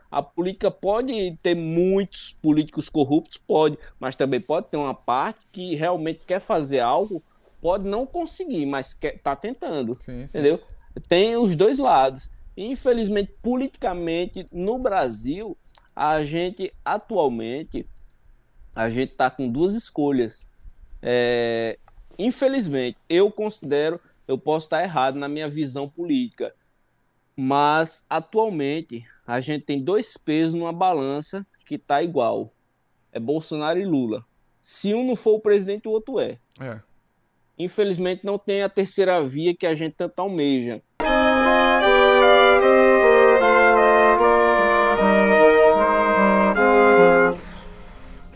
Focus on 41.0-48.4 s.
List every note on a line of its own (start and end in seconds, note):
41.00 41.83 C4
41.00 41.39 D#4
41.00 41.79 D#5
41.00 41.82 G#5
41.44 41.82 F4
41.79 42.61 B3
41.79 43.39 G4
41.79 42.58 D5
41.79 42.21 G5
42.21 42.60 F5
42.60 43.00 C4
42.60 44.18 C5
42.60 43.40 D#5
43.01 43.39 A#3
43.39 44.17 A3
43.39 44.97 F4
43.39 43.76 F5
43.76 44.15 D#5
44.17 44.56 A#3
44.17 46.54 A#4
44.17 44.96 D5
44.57 44.97 G#3
44.96 45.37 G3
44.96 46.56 D#4
44.96 45.75 D#5
45.37 45.74 D#3
45.74 46.13 G#3
45.74 46.54 C5
46.15 46.55 G3
46.54 46.95 G#3
46.54 47.35 C4
46.54 47.33 G#4
46.54 47.33 F5
46.96 47.35 F3